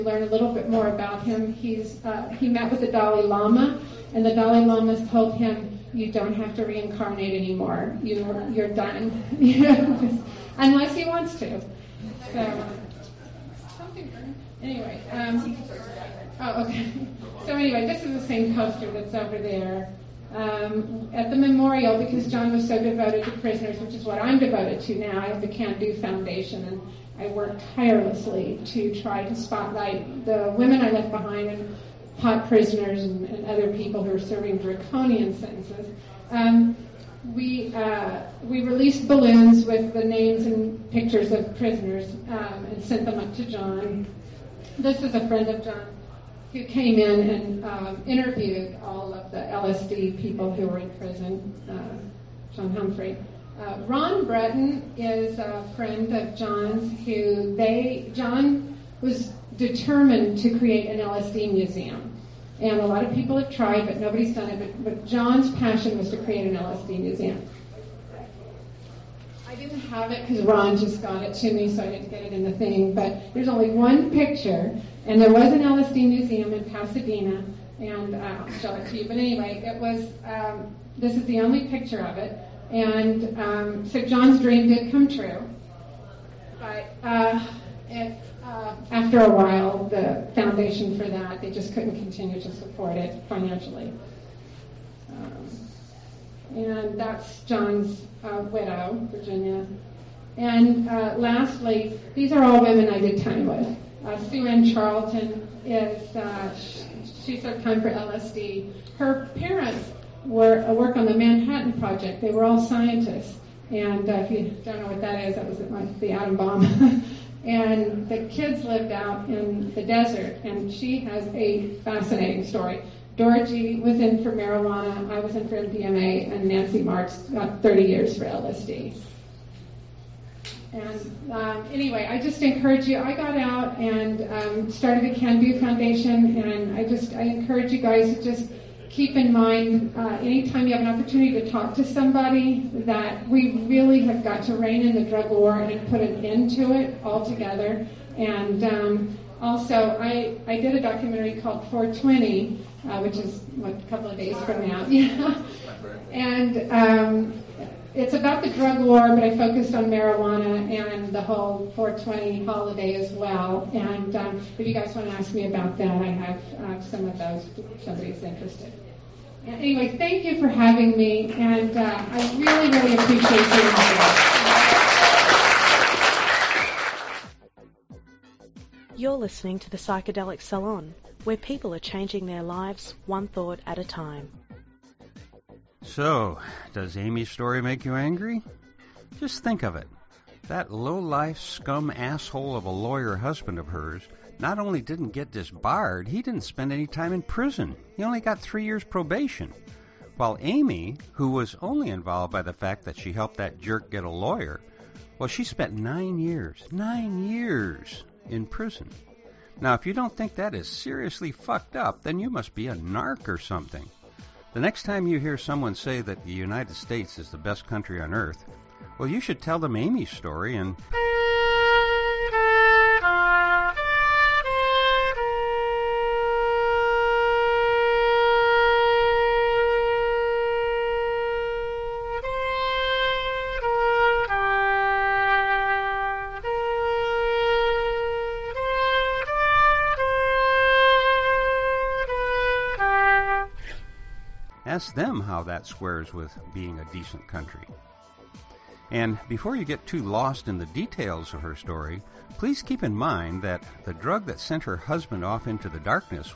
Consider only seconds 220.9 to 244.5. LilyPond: \new Staff \with { instrumentName = "oboe" } { \time 4/4 \tempo 4 = 85 ais'2 a'4 f'4 | d''4 c''4 ais'2~ | ais'1~ | ais'1 |
c''2 ais'4 g'4~ | g'2 ais'2~ | ais'4 c''4 d''4 c''4~ | c''2 b'4 g'4 | }